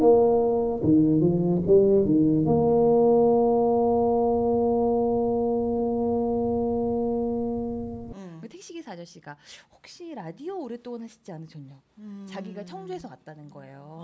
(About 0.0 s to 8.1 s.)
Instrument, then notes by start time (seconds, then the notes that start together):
tuba
0.00 A#3
0.83 D#3
1.20 F3
1.66 G3
2.05 D#3
2.45 A#3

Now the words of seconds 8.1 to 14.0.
음. 그 택시기사 아저씨가 혹시 라디오 오랫동안 하시지 않으셨냐? 음. 자기가 청주에서 왔다는 거예요.